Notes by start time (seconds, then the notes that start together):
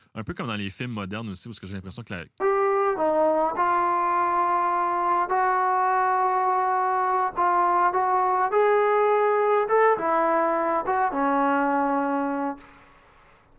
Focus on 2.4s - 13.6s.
2.40 G4
2.97 D#4
3.56 F4
5.29 F#4
7.36 F4
7.93 F#4
8.51 G#4
9.68 A4
9.98 E4
10.86 F#4
11.11 C#4